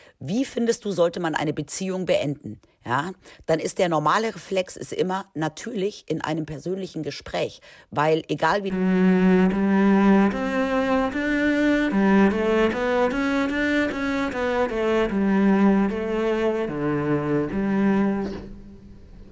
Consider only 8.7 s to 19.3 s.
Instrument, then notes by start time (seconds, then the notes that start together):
cello
8.70 F#3
9.51 G3
10.31 C4
11.13 D4
11.91 G3
12.31 A3
12.73 B3
13.11 C#4
13.49 D4
13.91 C#4
14.32 B3
14.69 A3
15.10 G3
15.89 A3
16.68 D3
17.52 G3